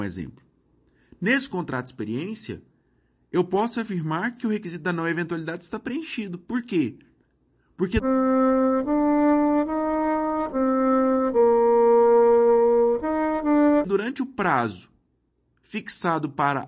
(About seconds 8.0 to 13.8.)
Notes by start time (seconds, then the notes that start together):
8.00 C4
8.84 D4
9.66 D#4
10.52 C4
11.32 A#3
13.01 D#4
13.43 D4